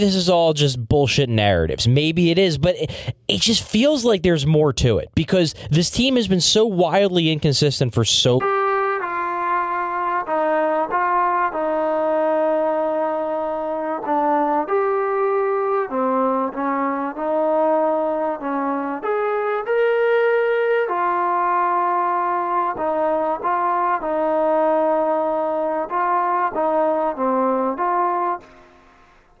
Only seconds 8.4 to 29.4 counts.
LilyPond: \new Staff \with { instrumentName = "trombone" } { \time 4/4 \tempo 4 = 96 g'4 f'2 dis'4 | f'4 dis'2.~ | dis'4 d'4 g'2 | c'4 cis'4 dis'2 |
cis'4 gis'4 ais'2 | f'2. dis'4 | f'4 dis'2. | f'4 dis'4 c'4 f'4 | }